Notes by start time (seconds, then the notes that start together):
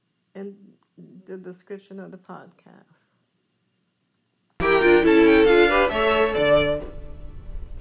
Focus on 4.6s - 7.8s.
4.60 E4 G4 A#4 G5
4.81 D4 F4
5.01 C#4 E4 A4 A5
5.27 G5
5.45 D4 F4 F5
5.69 G4 B4
5.89 A3 A4 C#5 E5
6.34 D3 D5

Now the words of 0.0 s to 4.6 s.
in the description of the podcast.